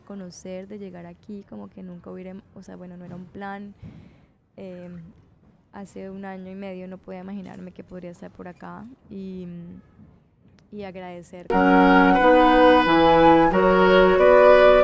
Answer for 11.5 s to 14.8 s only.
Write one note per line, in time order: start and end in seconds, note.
11.50 12.19 F#3
11.50 12.18 C#4
11.50 12.13 A#4
11.50 12.83 F#5
12.13 12.85 D#4
12.13 13.47 B4
12.20 12.85 B3
12.85 13.51 E3
12.85 13.50 E4
12.85 13.53 G#5
13.50 14.16 F#3
13.50 14.83 F#4
13.50 14.18 A#4
13.50 14.19 C#5
14.16 14.83 B3
14.16 14.83 B4
14.16 14.83 D5